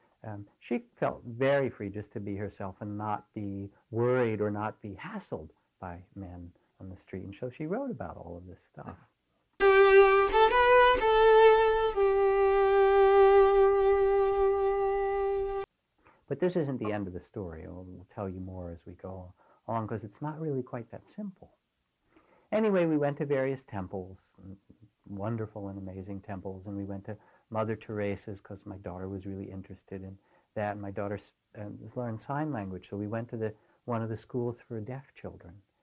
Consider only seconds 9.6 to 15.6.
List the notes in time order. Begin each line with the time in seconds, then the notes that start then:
9.60 G4
10.32 A4
10.50 B4
11.00 A4
11.93 G4